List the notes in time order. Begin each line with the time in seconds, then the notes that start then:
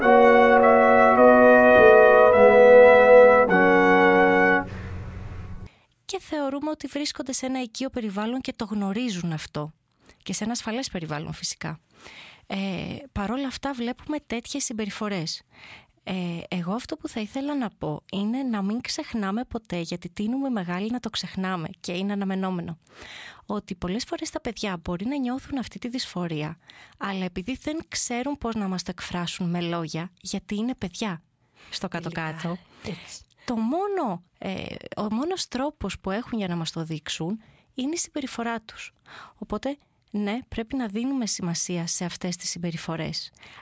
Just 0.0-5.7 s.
0.00 A#3 F#4 C#5 F#5
0.61 E5
1.16 B3 B4 D#5
1.76 A3
2.31 G#3 B3 E5
3.48 F#3 C#4 A#4 F#5